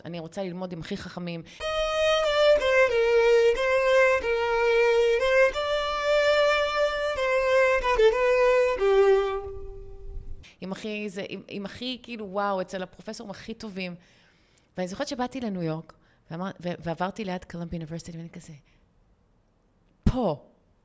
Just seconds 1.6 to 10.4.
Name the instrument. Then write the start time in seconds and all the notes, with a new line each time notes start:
violin
1.60 D#5
2.24 D5
2.60 C5
2.89 A#4
3.55 C5
4.21 A#4
5.19 C5
5.53 D5
7.16 C5
7.81 B4
7.96 A4
8.12 B4
8.78 G4